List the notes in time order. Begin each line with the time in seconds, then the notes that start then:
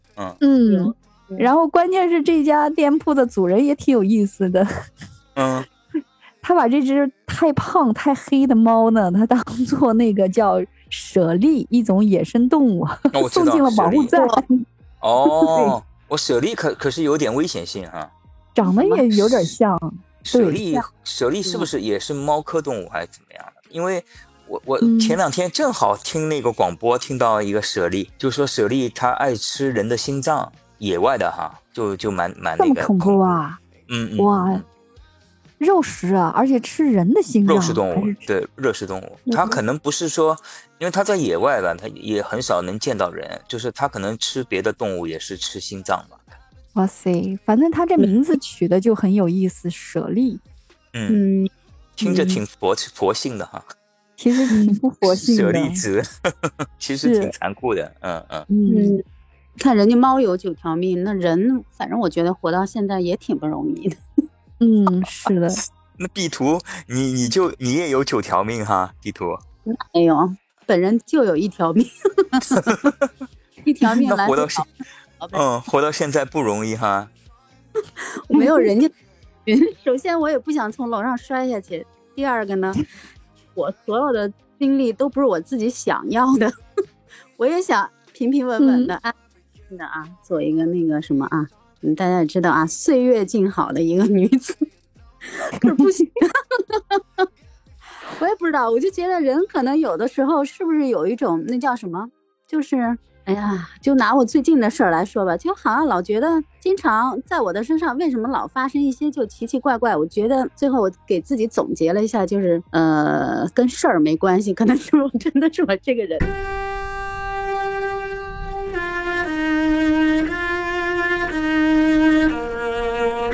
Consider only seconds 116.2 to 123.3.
116.22 G4
118.74 F4
119.24 D#4
120.27 F4
121.30 D#4
122.30 A#3